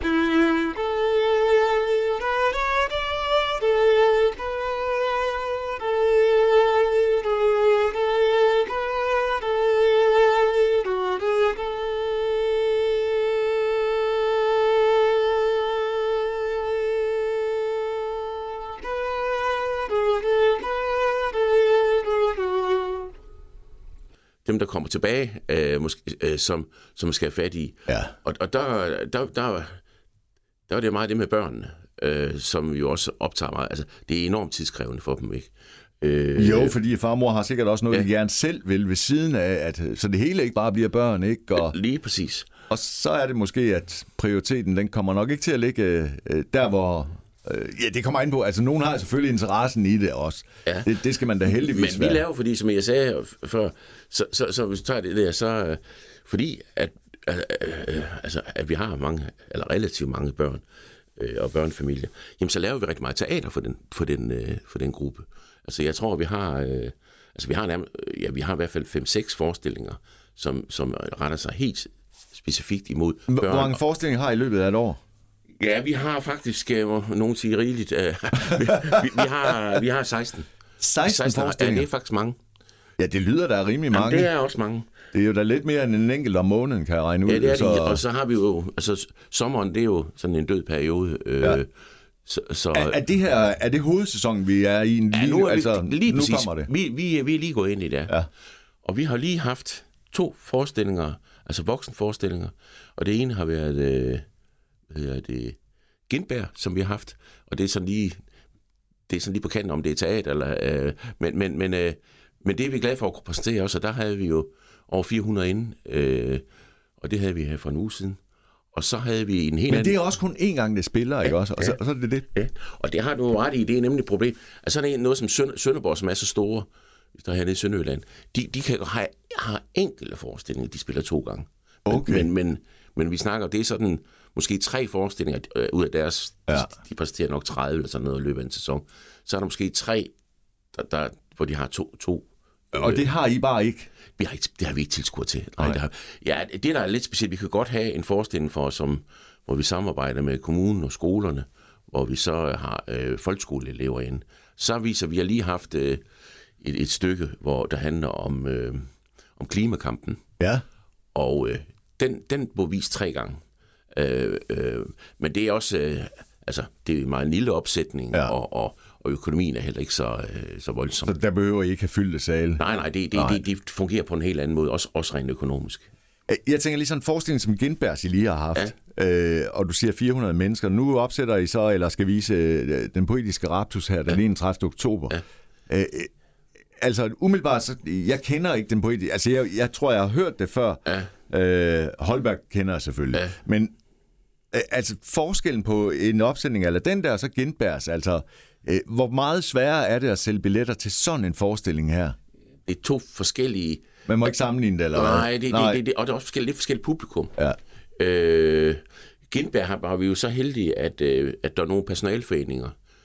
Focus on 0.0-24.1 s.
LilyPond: \new Staff \with { instrumentName = "violin" } { \time 4/4 \tempo 4 = 83 e'4 a'2 b'8 cis''8 | d''4 a'4 b'2 | a'2 gis'4 a'4 | b'4 a'2 fis'8 gis'8 |
a'1~ | a'1~ | a'2 b'4. gis'8 | a'8 b'4 a'4 gis'8 fis'4 | }